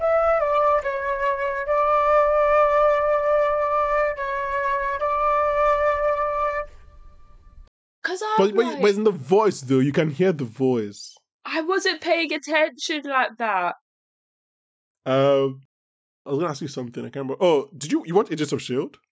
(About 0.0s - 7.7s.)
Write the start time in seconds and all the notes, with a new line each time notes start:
0.00 E5
0.40 D5
0.83 C#5
1.66 D5
4.16 C#5
4.99 D5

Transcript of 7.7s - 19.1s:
Because I But but, like, but in the voice though, you can hear the voice. I wasn't paying attention like that. Um, I was gonna ask you something. I can't remember. Oh, did you you watch Agents of Shield?